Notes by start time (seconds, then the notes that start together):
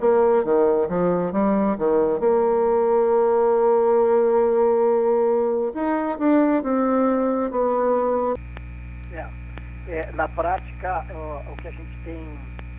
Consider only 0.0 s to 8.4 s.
0.00 A#3
0.44 D#3
0.88 F3
1.32 G3
1.78 D#3
2.19 A#3
5.74 D#4
6.18 D4
6.63 C4
7.50 B3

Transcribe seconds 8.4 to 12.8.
É, é, na prática, o, o, que a gente tem